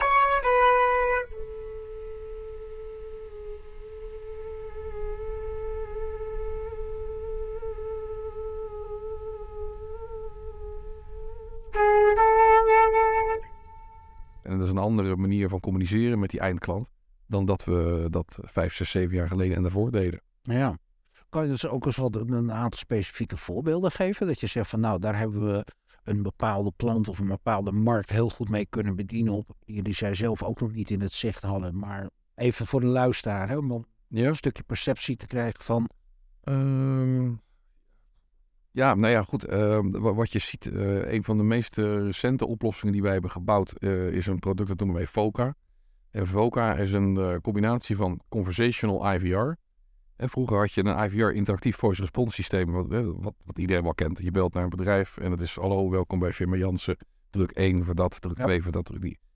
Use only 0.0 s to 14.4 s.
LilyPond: \new Staff \with { instrumentName = "flute" } { \time 4/4 \tempo 4 = 143 cis''4 b'2 a'4~ | a'1~ | a'1~ | a'1~ |
a'1~ | a'1~ | a'1 | gis'4 a'2. | }